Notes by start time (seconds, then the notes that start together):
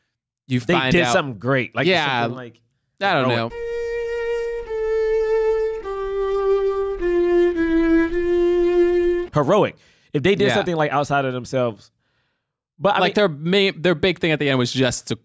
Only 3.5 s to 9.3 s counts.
3.50 A#4
4.66 A4
5.83 G4
6.99 F4
7.55 E4
8.11 F4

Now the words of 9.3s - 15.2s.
heroic, heroic if they did Yeah. something like outside of themselves but I like mean, their main, their big thing at the end was just to